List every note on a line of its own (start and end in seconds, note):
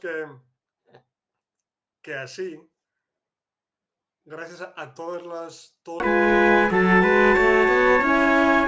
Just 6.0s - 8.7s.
6.00 6.70 G#3
6.00 6.67 F4
6.00 6.69 B4
6.00 6.71 G#5
6.70 7.02 F#3
6.70 8.01 F#4
6.70 7.02 A4
6.70 8.05 A5
7.02 7.35 G#3
7.02 7.34 B4
7.34 7.68 A3
7.34 8.68 C#5
7.68 8.01 B3
8.01 8.67 C#4
8.01 8.68 E4
8.01 8.68 G#5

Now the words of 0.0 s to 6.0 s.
que, que así, gracias a, todo